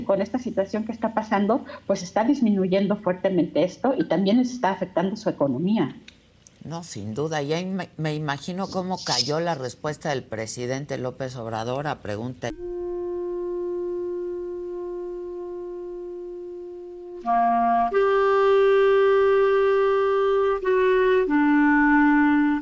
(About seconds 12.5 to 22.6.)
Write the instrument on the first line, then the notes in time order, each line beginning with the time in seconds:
clarinet
12.50 F4
17.23 A#3
17.91 G4
20.61 F#4
21.26 D4